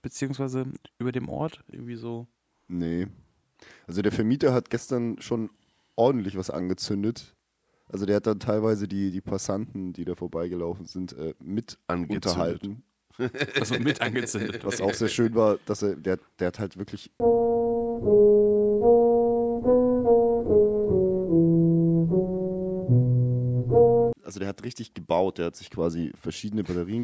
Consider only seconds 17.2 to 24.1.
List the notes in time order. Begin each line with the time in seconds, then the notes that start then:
17.20 A#3
18.04 G#3
18.81 A#3
19.64 B3
20.04 A#3
20.48 G#3
20.89 F#3
21.28 E3
22.10 F#3
22.88 B2
23.71 A#3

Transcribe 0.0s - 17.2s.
beziehungsweise über dem Ort? Irgendwie so. Nee. Also der Vermieter hat gestern schon ordentlich was angezündet. Also der hat dann teilweise die, die Passanten, die da vorbeigelaufen sind, äh, mit Angezündet. unterhalten. Also mit angezündet. Was auch sehr schön war, dass er, der, der hat halt wirklich,